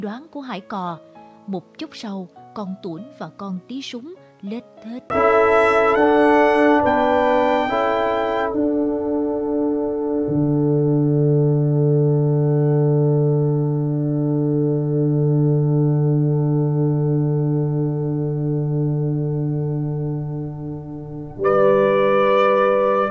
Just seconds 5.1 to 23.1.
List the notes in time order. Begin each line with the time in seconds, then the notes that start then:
5.10 C#4 E4 A4 E5
5.95 D4 F#5
6.81 B3 B4 G5
7.68 C#4 E4 A4
8.50 D4 F#5
10.27 D3
21.37 G3 B4 D5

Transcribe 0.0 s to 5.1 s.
đoán của hải cò, một chút sau con tuổn và con tí súng lết thết